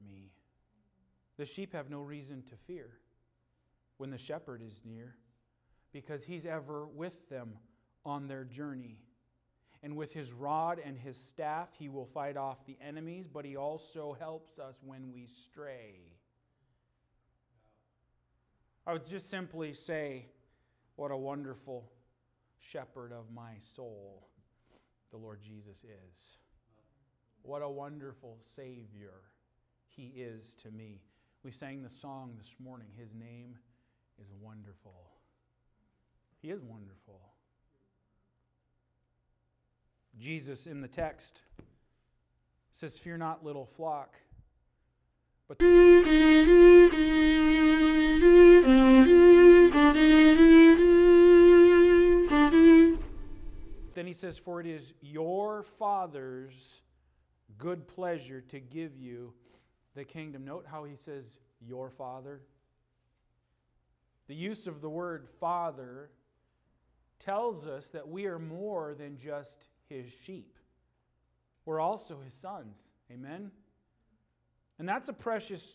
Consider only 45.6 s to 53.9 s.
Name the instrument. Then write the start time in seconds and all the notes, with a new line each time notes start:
viola
45.60 F4
46.05 D#4
46.46 F4
46.91 D#4
48.21 F4
48.63 C4
49.05 F4
49.73 D4
49.94 D#4
50.36 E4
50.76 F4
52.30 D4
52.51 E4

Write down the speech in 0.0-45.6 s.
me. The sheep have no reason to fear when the shepherd is near, because he's ever with them on their journey. And with his rod and his staff, he will fight off the enemies, but he also helps us when we stray. I would just simply say, what a wonderful shepherd of my soul the Lord Jesus is. What a wonderful Savior He is to me. We sang the song this morning, His name is wonderful. He is wonderful. Jesus in the text says, Fear not, little flock. But